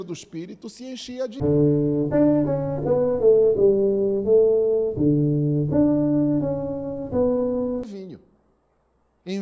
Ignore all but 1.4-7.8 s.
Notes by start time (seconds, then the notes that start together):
1.40 D3
2.11 D4
2.45 C#4
2.85 B3
3.20 A3
3.56 G3
4.24 A3
4.96 D3
5.70 D4
6.40 C#4
7.11 B3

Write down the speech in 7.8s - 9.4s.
vinho. Em